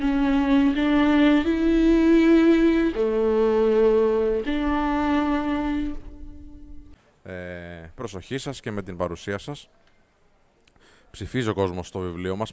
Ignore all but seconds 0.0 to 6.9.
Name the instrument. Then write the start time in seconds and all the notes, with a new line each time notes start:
viola
0.00 C#4
0.75 D4
1.44 E4
2.95 A3
4.46 D4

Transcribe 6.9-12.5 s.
ε, προσοχή σας και με την παρουσία σας. Ψηφίζει ο κόσμος στο βιβλίο μας.